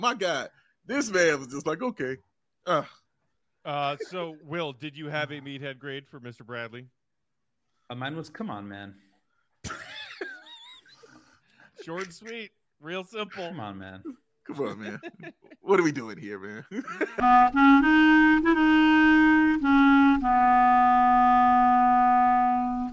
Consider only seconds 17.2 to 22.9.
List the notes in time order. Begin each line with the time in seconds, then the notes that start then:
17.20 B3
17.53 C#4
17.81 D#4
18.42 E4
18.54 D#4
19.59 C#4
20.20 B3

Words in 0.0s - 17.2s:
My God, this man was just like, okay. Uh, Uh, so, Will, did you have a meathead grade for Mr. Bradley? Uh, mine was, come on, man. Short and sweet, real simple. Come on, man. Come on, man. what are we doing here, man?